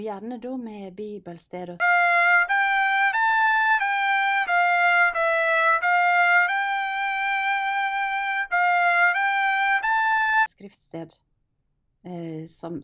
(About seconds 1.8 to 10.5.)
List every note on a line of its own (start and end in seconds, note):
1.80 2.47 F5
2.48 3.13 G5
3.13 3.79 A5
3.80 4.46 G5
4.47 5.13 F5
5.14 5.80 E5
5.81 6.48 F5
6.48 8.48 G5
8.51 9.14 F5
9.14 9.81 G5
9.82 10.46 A5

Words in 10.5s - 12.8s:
skriftsted som,